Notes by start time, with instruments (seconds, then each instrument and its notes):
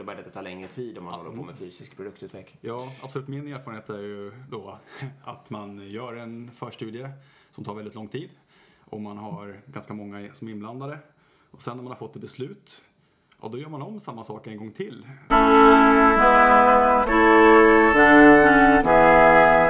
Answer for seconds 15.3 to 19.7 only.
15.30 bassoon A3, clarinet C#4, oboe E4, flute A4
16.16 bassoon G#3, clarinet B3, flute B4
17.04 bassoon A3, clarinet E4, oboe A4, flute C#5
17.92 bassoon D3, clarinet D4, flute F#5
18.41 clarinet C#4
18.82 bassoon E3, clarinet B3, oboe G#4, flute E5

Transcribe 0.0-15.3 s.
Det är bara att det tar längre tid om man håller på med fysisk produktutveckling. Ja, absolut. Min erfarenhet är ju då att man gör en förstudie som tar väldigt lång tid och man har ganska många som är inblandade. Och sen när man har fått ett beslut, ja då gör man om samma sak en gång till.